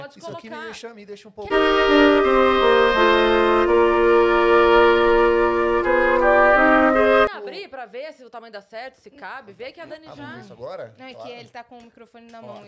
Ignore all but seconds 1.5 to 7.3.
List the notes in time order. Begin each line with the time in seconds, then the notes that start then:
1.50 D#4 G4 A#4 D#5
1.87 D4
2.23 C4 C5
2.60 A#3
2.94 A3 F4
3.66 A#3 A#4 D5
5.83 B3 G#4 C5
6.19 G4 D5
6.53 C4 D#4 D#5
6.93 G#4 C5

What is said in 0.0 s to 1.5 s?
pode Isso aqui me colocar. deixa, me deixa um pouco...